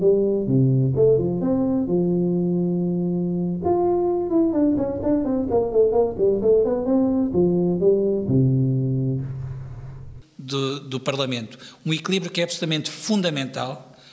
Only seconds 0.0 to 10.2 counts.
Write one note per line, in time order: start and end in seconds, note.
0.00 0.46 G3
0.46 0.93 C3
0.95 1.18 A3
1.18 1.40 F3
1.40 1.87 C4
1.87 3.61 F3
3.64 4.30 F4
4.30 4.52 E4
4.52 4.76 D4
4.77 5.00 C#4
5.03 5.24 D4
5.24 5.47 C4
5.50 5.72 A#3
5.72 5.92 A3
5.92 6.15 A#3
6.18 6.41 G3
6.41 6.64 A3
6.64 6.85 B3
6.85 7.31 C4
7.33 7.79 F3
7.80 8.26 G3
8.27 9.20 C3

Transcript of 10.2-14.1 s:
do, do Parlamento. Um equilíbrio que é absolutamente fundamental